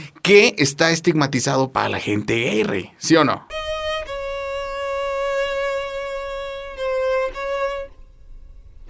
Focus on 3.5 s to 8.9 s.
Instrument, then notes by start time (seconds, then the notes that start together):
violin
3.50 D#5
4.06 C#5
6.76 C5
7.34 C#5